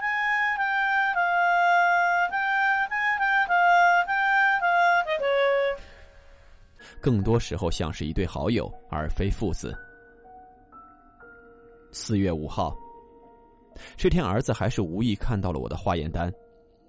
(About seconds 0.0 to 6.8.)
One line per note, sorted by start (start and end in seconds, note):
0.00 0.57 G#5
0.57 1.14 G5
1.14 2.29 F5
2.30 2.87 G5
2.90 3.18 G#5
3.18 3.47 G5
3.47 4.05 F5
4.06 4.60 G5
4.60 5.03 F5
5.05 5.19 D#5
5.19 5.77 C#5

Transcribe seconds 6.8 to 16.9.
更多时候像是一对好友，而非父子。四月五号，这天儿子还是无意看到了我的化验单。